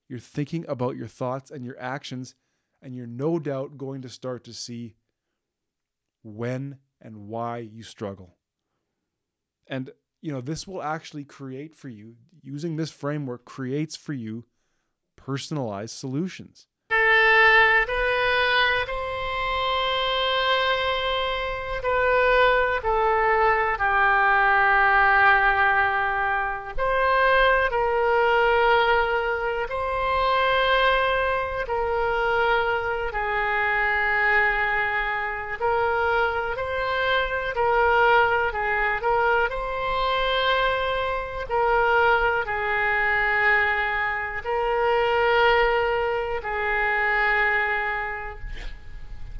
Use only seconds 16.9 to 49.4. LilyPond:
\new Staff \with { instrumentName = "oboe" } { \time 4/4 \tempo 4 = 61 a'4 b'4 c''2~ | c''4 b'4 a'4 g'4~ | g'2 c''4 ais'4~ | ais'4 c''2 ais'4~ |
ais'8 gis'2~ gis'8 ais'4 | c''4 ais'4 gis'8 ais'8 c''4~ | c''4 ais'4 gis'2 | ais'2 gis'2 | }